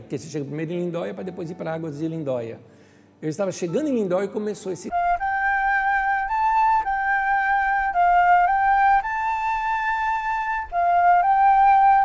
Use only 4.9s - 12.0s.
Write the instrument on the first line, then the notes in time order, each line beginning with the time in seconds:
flute
4.90 F5
5.19 G5
6.28 A5
6.84 G5
7.93 F5
8.46 G5
9.02 A5
10.71 F5
11.22 G5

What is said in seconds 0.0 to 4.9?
porque você chega primeiro em Lindóia para depois ir para Águas de Lindóia. Eu estava chegando em Lindóia e começou esse